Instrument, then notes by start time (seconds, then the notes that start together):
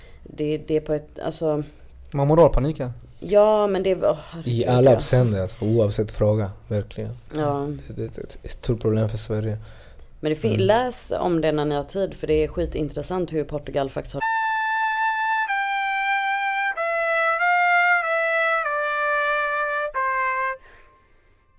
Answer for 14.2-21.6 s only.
trumpet
14.20 A5
15.47 G5
16.76 E5
17.39 F5
18.02 E5
18.64 D5
19.94 C5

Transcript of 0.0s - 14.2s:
Det, det är på ett, alltså Man har moralpanik här. Ja men det var... åh, I alla avseenden, alltså, oavsett fråga. Verkligen. Ja. Det, det, det är ett stort problem för Sverige. Men det Mm. läs om det när ni har tid för det är skitintressant hur Portugal faktiskt har